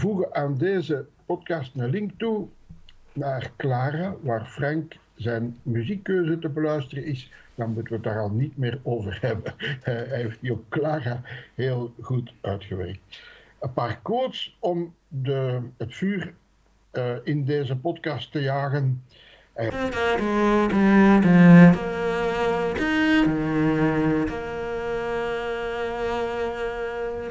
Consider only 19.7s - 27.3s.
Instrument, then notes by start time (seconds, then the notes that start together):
cello
19.71 C4
19.93 A#3
20.19 G#3
20.72 G3
21.23 F3
21.74 A#3
22.78 D#4
23.25 D#3
24.28 A#3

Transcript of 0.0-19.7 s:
voegen aan deze podcast een link toe naar Clara, waar Frank zijn muziekkeuze te beluisteren is, dan moeten we het daar al niet meer over hebben. Hij heeft die op Clara heel goed uitgewerkt. Een paar quotes om de, het vuur uh, in deze podcast te jagen. Hij